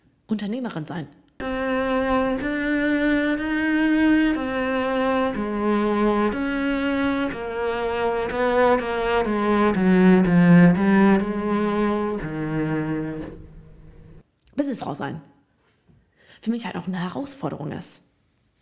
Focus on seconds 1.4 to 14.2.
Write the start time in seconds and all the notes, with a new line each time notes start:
1.40 C4
2.41 D4
3.38 D#4
4.35 C4
5.35 G#3
6.32 C#4
7.31 A#3
8.31 B3
8.79 A#3
9.25 G#3
9.75 F#3
10.25 F3
10.76 G3
11.20 G#3
12.22 D#3